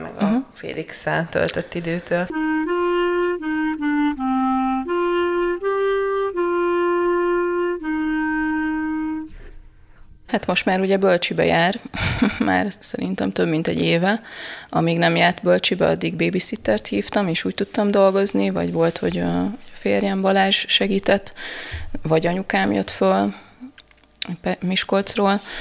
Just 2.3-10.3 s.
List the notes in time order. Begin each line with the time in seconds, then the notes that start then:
2.30 D#4
2.65 F4
3.38 D#4
3.78 D4
4.15 C4
4.85 F4
5.60 G4
6.33 F4
7.79 D#4